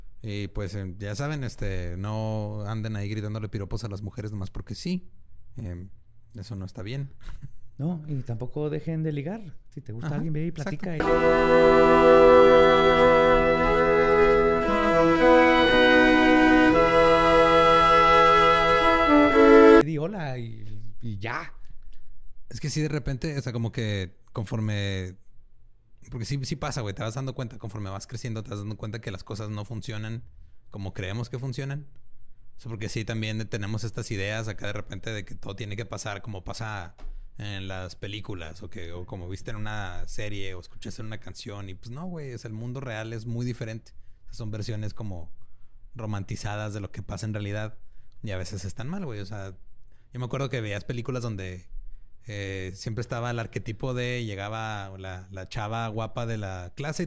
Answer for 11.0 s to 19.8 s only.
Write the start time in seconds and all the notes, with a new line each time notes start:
11.00 E3 B3 G4 E5
13.63 G#4
14.62 G#3 E4 B4
14.91 E3
15.18 B3 F#5
15.68 B2 D#4
16.70 E3 G#4 E5
18.80 E4
19.06 D4
19.30 C#4 E4 A4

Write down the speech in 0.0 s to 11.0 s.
Y pues eh, ya saben, este, no anden ahí gritándole piropos a las mujeres nomás porque sí. Eh, eso no está bien. No, y tampoco dejen de ligar. Si te gusta Ajá, alguien, ve y platica exacto.